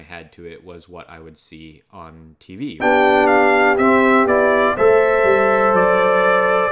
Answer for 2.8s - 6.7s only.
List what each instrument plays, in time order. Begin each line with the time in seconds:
2.80 tuba B3, trombone D4, horn G4, trumpet G5
3.27 trumpet F5
3.77 tuba C4, trombone C4, trumpet E5
4.25 tuba B3, trombone E4, trumpet D5
4.75 tuba A3, trombone A4, horn C5, trumpet E5
5.24 tuba G3
5.73 tuba F#3, trumpet D5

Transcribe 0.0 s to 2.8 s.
had to it was what I would see on TV